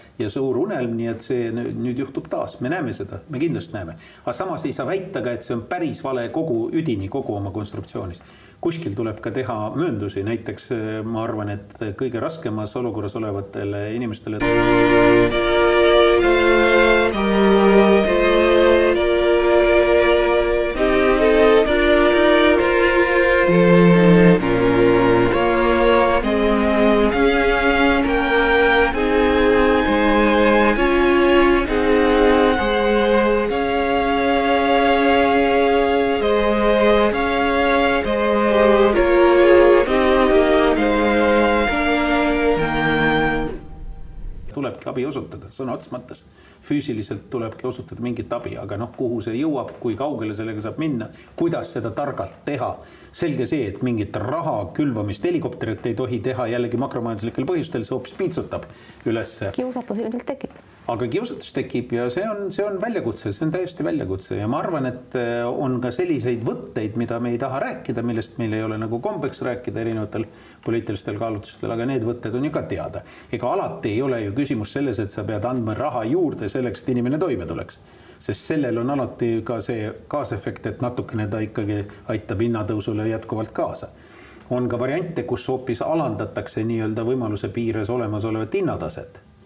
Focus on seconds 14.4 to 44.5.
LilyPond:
<<
  \new Staff \with { instrumentName = "violin" } { \time 4/4 \tempo 4 = 66 ais'4 d''4 f''4 dis''4~ | dis''4 d''2 dis''4 | d''4 c''2 ais'4 | cis''4 dis''4 f''4 g''4 |
gis''2. fis''4~ | fis''4 f''2. | dis''4 f''4 dis''4 cis''4 | dis''4 f''2 g''4 | }
  \new Staff \with { instrumentName = "violin" } { \time 4/4 f'4 ais'4 c''4 ais'4 | c''4 ais'2 g'8 a'8 | ais'2 a'4 f'4~ | f'4 gis'2 ais'4 |
gis'4 c''4 cis''4 gis'4 | c''4 cis''2. | c''4 cis''4 c''4 ais'8 gis'8 | g'4 c''4 ais'2 | }
  \new Staff \with { instrumentName = "viola" } { \time 4/4 d'4 f'2 g'4 | f'2. dis'4 | f'2~ f'8 dis'8 cis'4 | ais4 c'4 cis'2 |
dis'2 f'4 dis'4 | gis'1~ | gis'2~ gis'8 g'8 f'4 | dis'2 d'4 ais4 | }
  \new Staff \with { instrumentName = "cello" } { \time 4/4 ais,4 ais4 a4 g4 | a4 ais2 c'4 | d'8 dis'8 f'4 f4 ais,4 | ais4 gis4 cis'4 ais4 |
c'4 gis4 cis'4 c'4 | gis4 cis'2. | gis4 cis'4 gis4 ais4 | c'8 ais8 gis4 ais4 dis4 | }
>>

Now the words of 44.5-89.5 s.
tulebki abi osutada sõna otseses mõttes füüsiliselt tulebki osutada mingit abi, aga noh, kuhu see jõuab, kui kaugele sellega saab minna, kuidas seda targalt teha. Selge see, et mingit raha külvamist helikopterilt ei tohi teha jällegi makromajanduslikel põhjustel, see hoopis piitsutab ülesse. kiusatus ilmselt tekib. aga kiusatus tekib ja see on, see on väljakutse, see on täiesti väljakutse ja ma arvan, et äh, on ka selliseid võtteid, mida me ei taha rääkida, millest meil ei ole nagu kombeks rääkida erinevatel poliitilistel kaalutlustel, aga need võtted on ju ka teada. ega alati ei ole ju küsimus selles, et sa pead andma raha juurde selleks, et inimene toime tuleks. Sest sellel on alati ka see kaasefekt, et natukene ta ikkagi aitab hinnatõusule jätkuvalt kaasa. on ka variante, kus hoopis alandatakse nii-öelda võimaluse piires olemasolevat hinnataset.